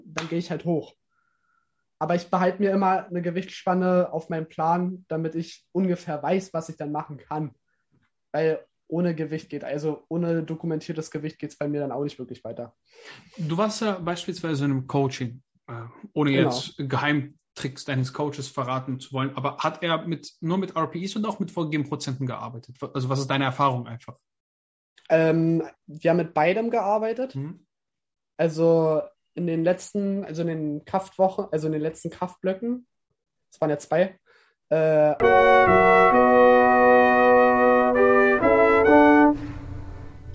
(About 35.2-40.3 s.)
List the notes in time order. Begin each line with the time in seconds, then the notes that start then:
35.20 A#3 F#4 C#5 F#5
35.66 F#3 A#4 E5
36.11 B3 B4 D#5
37.94 G4 D5
38.39 C#4 E4 A4 E5
38.84 D4 F#5